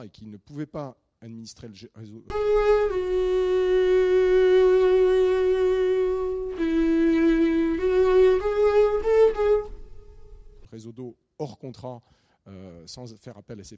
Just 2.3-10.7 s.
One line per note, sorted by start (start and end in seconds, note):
2.30 2.89 G#4
2.89 6.57 F#4
6.57 7.78 E4
7.78 8.39 F#4
8.40 9.01 G#4
9.03 9.34 A4
9.34 9.65 G#4